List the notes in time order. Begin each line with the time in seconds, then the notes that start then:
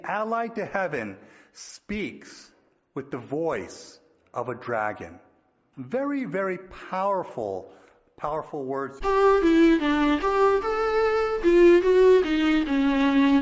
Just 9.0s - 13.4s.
9.03 G4
9.42 E4
9.79 D4
10.21 G4
10.61 A4
11.43 F4
11.82 F#4
12.24 D#4
12.66 C#4